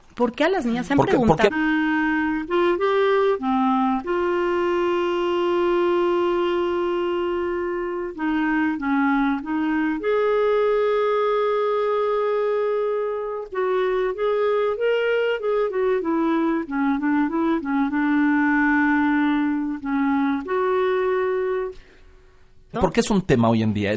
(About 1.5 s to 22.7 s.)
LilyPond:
\new Staff \with { instrumentName = "clarinet" } { \time 4/4 \tempo 4 = 95 dis'4. f'8 g'4 c'4 | f'1~ | f'2~ f'8 dis'4 cis'8~ | cis'8 dis'4 gis'2~ gis'8~ |
gis'2. fis'4 | gis'4 ais'4 gis'8 fis'8 e'4 | cis'8 d'8 e'8 cis'8 d'2~ | d'4 cis'4 fis'2 | }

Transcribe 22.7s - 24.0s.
qué, por qué es un tema hoy en día?